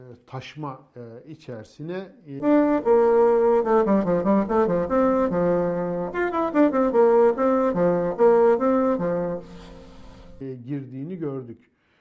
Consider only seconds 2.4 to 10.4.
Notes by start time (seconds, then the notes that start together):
2.40 D4
2.84 A#3
3.63 A3
3.85 G3
4.04 F3
4.23 G3
4.48 A3
4.67 F3
4.88 C4
5.29 F3
6.13 F4
6.31 E4
6.53 D4
6.71 C4
6.92 A#3
7.36 C4
7.73 F3
8.17 A#3
8.58 C4
8.98 F3